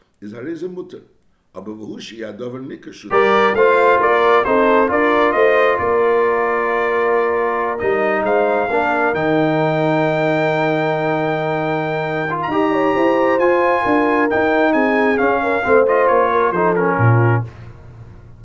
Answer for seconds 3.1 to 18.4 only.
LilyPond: <<
  \new Staff \with { instrumentName = "trumpet" } { \time 4/4 \tempo 4 = 134 d''4 f''4 d''4 c''4 | d''4 dis''4 d''2~ | d''2~ d''8 dis''4 f''8~ | f''4. g''2~ g''8~ |
g''1~ | g''8. ais''2~ ais''16 gis''4~ | gis''4 g''4 gis''4 f''4~ | f''8 dis''8 cis''4 c''8 ais'4. | }
  \new Staff \with { instrumentName = "horn" } { \time 4/4 ais'4 c''4 ais'4 a'4 | ais'4 c''4 ais'2~ | ais'2.~ ais'8 c''8~ | c''8 ais'2.~ ais'8~ |
ais'1~ | ais'4 dis''8 cis''8 c''2 | ais'2 gis'4. ais'8 | c''4. ais'8 a'4 f'4 | }
  \new Staff \with { instrumentName = "trombone" } { \time 4/4 g'4 f'2 dis'4 | f'1~ | f'2~ f'8 dis'4.~ | dis'8 d'4 dis'2~ dis'8~ |
dis'1~ | dis'8 f'8 g'2 f'4~ | f'4 dis'2 cis'4 | c'8 f'4. dis'8 cis'4. | }
  \new Staff \with { instrumentName = "tuba" } { \time 4/4 g4 a4 ais4 c'4 | d'4 a4 ais2~ | ais2~ ais8 g4 gis8~ | gis8 ais4 dis2~ dis8~ |
dis1~ | dis4 dis'4 e'4 f'4 | d'4 dis'4 c'4 cis'4 | a4 ais4 f4 ais,4 | }
>>